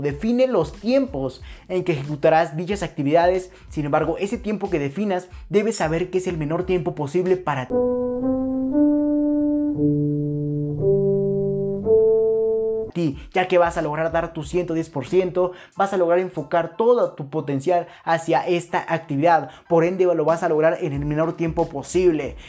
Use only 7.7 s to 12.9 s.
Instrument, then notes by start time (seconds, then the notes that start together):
tuba
7.70 B3
8.21 C4
8.72 D4
9.75 D3
10.79 G3
11.84 A3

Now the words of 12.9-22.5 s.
ti, ya que vas a lograr dar tu 110%, vas a lograr enfocar todo tu potencial hacia esta actividad. Por ende, lo vas a lograr en el menor tiempo posible.